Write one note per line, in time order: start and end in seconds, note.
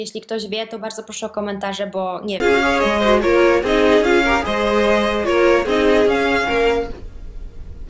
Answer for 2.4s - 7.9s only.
2.40 2.83 C#4
2.40 2.51 F4
2.40 2.61 G#4
2.40 2.80 F5
2.53 2.62 F#4
2.62 3.02 G#4
2.62 2.99 C#5
2.80 3.24 G#3
2.80 3.20 D#5
2.99 3.22 F#4
2.99 3.20 C5
3.21 3.63 A#3
3.21 3.62 F4
3.21 3.62 A#4
3.21 3.62 C#5
3.62 4.01 C4
3.62 4.04 D#4
3.62 4.23 G#4
3.62 4.04 D#5
4.01 4.41 C#4
4.01 4.24 F4
4.01 4.44 F5
4.23 4.41 G4
4.23 4.44 A#4
4.41 5.27 G#3
4.41 5.22 G#4
4.41 5.26 C5
4.41 5.25 D#5
5.24 5.65 A#3
5.24 5.64 F4
5.24 5.64 A#4
5.24 5.65 C#5
5.64 6.06 C4
5.64 6.07 D#4
5.64 6.45 G#4
5.64 6.09 D#5
6.06 6.46 C#4
6.06 6.88 C#4
6.06 6.90 F5
6.47 6.89 A#3
6.47 6.87 A#4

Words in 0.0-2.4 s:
Jeśli ktoś wie, to bardzo proszę o komentarze, bo nie